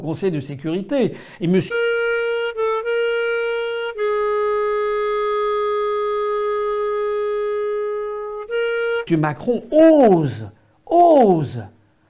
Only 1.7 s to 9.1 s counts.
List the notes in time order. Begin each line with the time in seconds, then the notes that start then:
1.70 A#4
2.55 A4
2.83 A#4
3.95 G#4
8.48 A#4